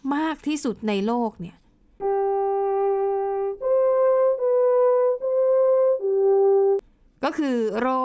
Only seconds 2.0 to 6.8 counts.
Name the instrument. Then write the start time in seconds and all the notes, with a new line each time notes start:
horn
2.00 G4
3.60 C5
4.38 B4
5.20 C5
5.99 G4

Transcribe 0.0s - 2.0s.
มากที่สุดในโลกเนี่ย